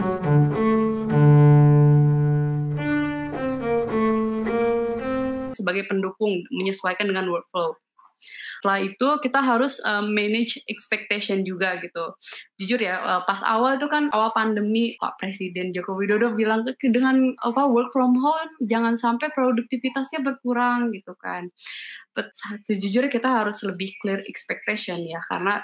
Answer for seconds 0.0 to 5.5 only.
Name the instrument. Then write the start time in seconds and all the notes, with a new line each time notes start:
double bass
0.00 F#3
0.24 D3
0.55 A3
1.10 D3
2.77 D4
3.35 C4
3.60 A#3
3.91 A3
4.48 A#3
4.99 C4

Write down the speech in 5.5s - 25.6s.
sebagai pendukung menyesuaikan dengan workflow. Setelah itu kita harus um, manage expectation juga gitu. Jujur ya, uh, pas awal itu kan awal pandemi Pak Presiden Joko Widodo bilang dengan apa work from home jangan sampai produktivitasnya berkurang gitu kan. But sejujurnya kita harus lebih clear expectation ya karena